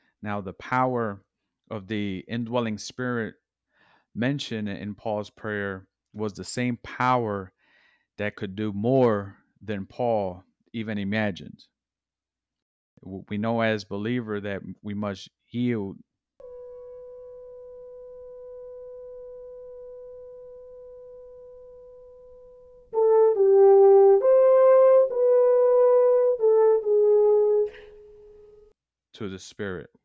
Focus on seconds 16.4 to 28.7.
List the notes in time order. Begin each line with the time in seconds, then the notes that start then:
16.40 B4
22.93 A4
23.35 G4
24.21 C5
25.10 B4
26.39 A4
26.82 G#4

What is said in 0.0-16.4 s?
Now, the power of the indwelling spirit mentioned in Paul's prayer was the same power that could do more than Paul even imagined. We know as believer that we must yield